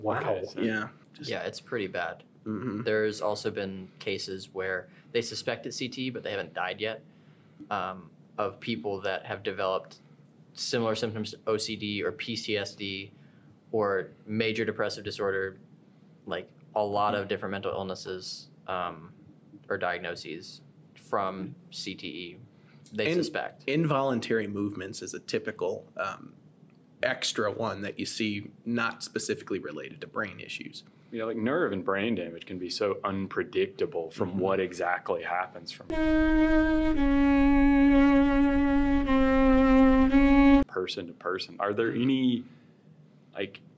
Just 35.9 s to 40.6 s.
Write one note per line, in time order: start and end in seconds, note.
35.90 36.95 D#4
36.95 39.05 C#4
39.05 40.10 C4
40.10 40.63 C#4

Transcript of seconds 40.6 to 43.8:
person to person. Are there any like